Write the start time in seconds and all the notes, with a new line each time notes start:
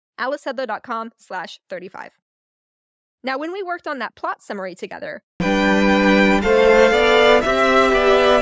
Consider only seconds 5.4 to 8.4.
5.40 G3 D4 B4 G5
6.41 A3 A4 C5 F5
6.91 B3 D5
7.40 C4 G4 E5
7.92 B3 D5